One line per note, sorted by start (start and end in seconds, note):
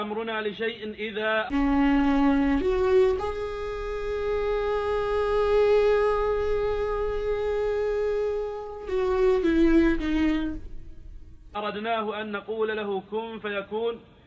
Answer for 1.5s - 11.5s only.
1.50 2.61 C#4
2.61 3.16 F#4
3.18 8.88 G#4
8.88 9.43 F#4
9.43 9.98 E4
9.99 10.54 D#4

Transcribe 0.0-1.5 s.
أمرنا لشيء إذا